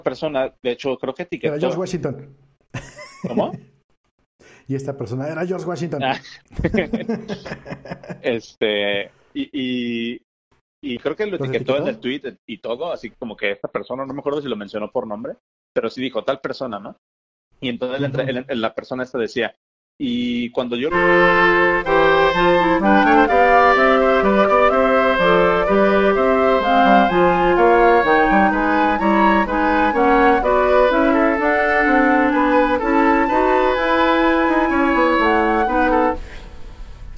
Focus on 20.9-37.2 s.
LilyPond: <<
  \new Staff \with { instrumentName = "flute" } { \time 4/4 \tempo 4 = 126 c''2 g''4 a''4 | g''4 f''4 e''4 d''4 | e''4 d''2 e''4 | f''4 gis''4 f''4 g''4 |
gis''4 ais''4 gis''4 fis''4 | d''4 e''4 fis''2 | gis''4 a''2 gis''4~ | gis''2 fis''2 | }
  \new Staff \with { instrumentName = "oboe" } { \time 4/4 a'2 c''2 | b'8 cis''16 c''16 d''4. c''8 b'8 d''8 | c''2 b'4 c''4~ | c''2 cis''2 |
b'4 cis''4 b'4 cis''4 | b'4. a'2~ a'8 | b'4 a'4 b'2~ | b'4 cis''2 b'8 a'8 | }
  \new Staff \with { instrumentName = "clarinet" } { \time 4/4 f'2 g'4 f'8 e'8 | d'4 g'2.~ | g'4 a'4 g'2 | c'4 f'2 dis'4~ |
dis'4 e'4 dis'4 cis'4 | fis'4 e'4 d'2~ | d'4 e'4 fis'4 e'4~ | e'2. dis'4 | }
  \new Staff \with { instrumentName = "bassoon" } { \time 4/4 f2 e4 f4 | g8 a8 b4 c'4 g8 b8 | c'4 f4 g4 c'4 | gis8 g8 f4 ais4 dis8 g8 |
gis4 g4 gis4 ais4 | b4 cis'4 d'4 c'4 | b4 cis'4 dis'4 e'4~ | e'8 dis'8 cis'8 b8 a4 b4 | }
>>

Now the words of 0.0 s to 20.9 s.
persona, de hecho, creo que etiquetó... Era George Washington. ¿Cómo? y esta persona era George Washington. Ah. este, y, y, creo que lo etiquetó en el tweet y todo, así como que esta persona, no me acuerdo si lo mencionó por nombre, pero sí dijo tal persona, ¿no? Y entonces la persona esta decía, y cuando yo